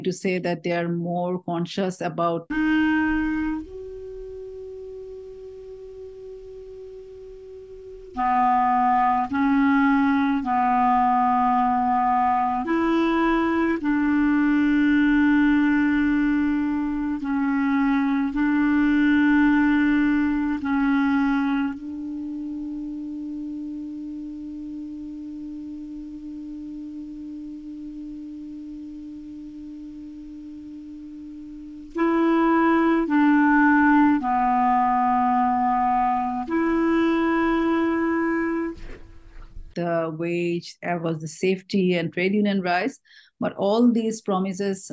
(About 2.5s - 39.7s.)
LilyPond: \new Staff \with { instrumentName = "clarinet" } { \time 4/4 \tempo 4 = 53 dis'4 fis'2.~ | fis'4 b4 cis'4 b4~ | b4 e'4 d'2~ | d'4 cis'4 d'2 |
cis'4 d'2.~ | d'1~ | d'2 e'4 d'4 | b2 e'2 | }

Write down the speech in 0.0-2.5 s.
to say that they are more conscious about